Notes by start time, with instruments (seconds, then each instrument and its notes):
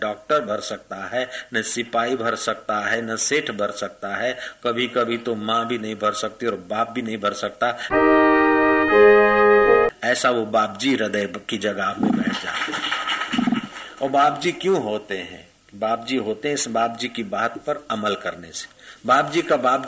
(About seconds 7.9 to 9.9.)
7.90 tuba D#4, trombone G4, horn A#4, trumpet D#5
8.88 tuba G#3, trombone G#4, horn C5
9.66 tuba A#3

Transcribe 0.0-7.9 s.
डॉक्टर भर सकता है, न सिपाही भर सकता है, न सेठ भर सकता है। कभी कभी तो माँ भी नहीं भर सकती और बाप भी नहीं भर सकता।